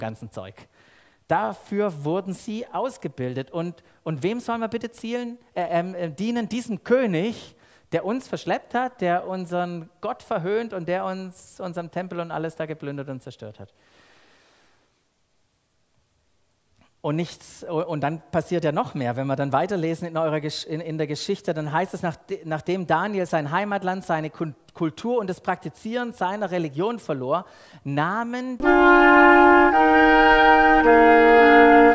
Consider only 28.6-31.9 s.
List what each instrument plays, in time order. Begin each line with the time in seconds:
28.60 bassoon D4, clarinet F4, oboe F4, flute G#5
29.71 bassoon D#4, clarinet D#4, oboe A#4, flute G5
30.82 bassoon A#3, oboe G#4, flute F5
31.38 clarinet D4